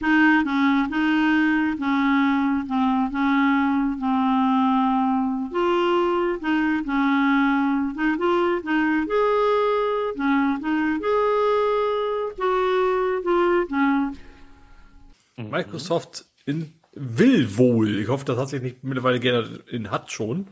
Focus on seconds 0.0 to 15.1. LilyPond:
\new Staff \with { instrumentName = "clarinet" } { \time 4/4 \tempo 4 = 136 dis'4 cis'4 dis'2 | cis'2 c'4 cis'4~ | cis'4 c'2.~ | c'8 f'2 dis'4 cis'8~ |
cis'2 dis'8 f'4 dis'8~ | dis'8 gis'2~ gis'8 cis'4 | dis'4 gis'2. | fis'2 f'4 cis'4 | }